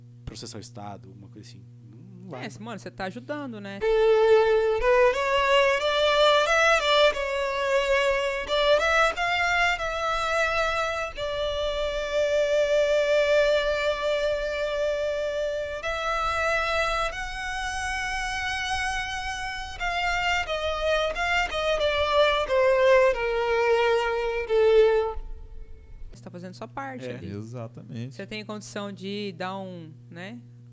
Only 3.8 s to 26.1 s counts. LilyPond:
\new Staff \with { instrumentName = "violin" } { \time 4/4 \tempo 4 = 90 a'4. b'8 cis''4 d''4 | e''8 d''8 cis''2 d''8 e''8 | f''4 e''2 d''4~ | d''1~ |
d''2 e''2 | fis''1 | f''4 dis''4 f''8 dis''8 d''4 | c''4 ais'2 a'4 | }